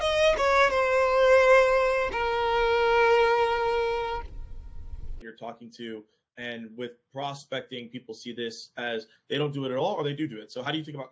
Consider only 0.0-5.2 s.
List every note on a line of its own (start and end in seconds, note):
0.00 0.35 D#5
0.37 0.70 C#5
0.70 2.09 C5
2.12 4.21 A#4